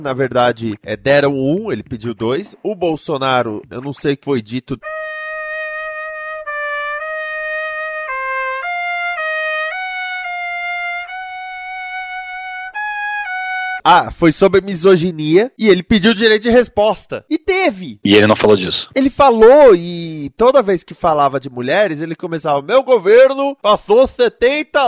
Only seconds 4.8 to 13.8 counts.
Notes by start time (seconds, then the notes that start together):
4.82 D#5
6.45 D5
6.99 D#5
8.08 C5
8.62 F5
9.16 D#5
9.71 F#5
10.23 F5
11.07 F#5
12.73 G#5
13.25 F#5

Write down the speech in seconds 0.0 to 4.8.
Na verdade, é, deram um, ele pediu dois. O Bolsonaro, eu não sei o que foi dito.